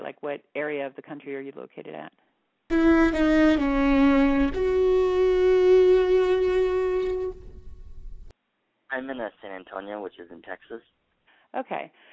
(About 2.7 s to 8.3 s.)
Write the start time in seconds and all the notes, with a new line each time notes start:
2.70 E4
3.12 D#4
3.58 C#4
4.54 F#4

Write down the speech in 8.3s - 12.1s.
I'm in uh, San Antonio, which is in Texas. Okay.